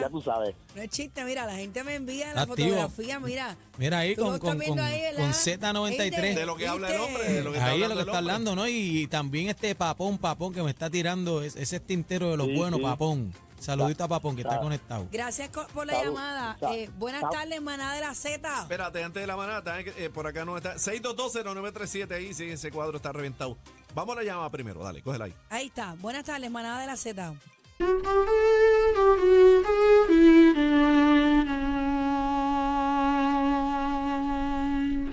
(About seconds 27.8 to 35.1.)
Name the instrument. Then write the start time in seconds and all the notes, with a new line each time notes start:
viola
27.80 F#4
28.04 G4
28.26 A4
28.95 G4
29.17 F#4
29.64 G#4
30.09 E4
30.54 D4
31.45 C#4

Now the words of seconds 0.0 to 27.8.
ya tú sabes. No es chiste, mira, la gente me envía la Activo. fotografía, mira. Mira ahí con, con, con, ahí, con Z93. ¿Viste? De lo que habla el hombre, de lo que está Ahí es hablando lo que está hablando, ¿no? Y también este papón, papón que me está tirando es- ese es tintero de los Sí, buenos, sí. papón. Saludito a papón que está conectado. Gracias por la Salud. llamada. Eh, buenas tardes, manada de la Z. Espérate, antes de la manada, eh, por acá no está. 6220937 ahí, sí, ese cuadro está reventado. Vamos a la llamada primero, dale, cógela ahí. Ahí está. Buenas tardes, manada de la Z.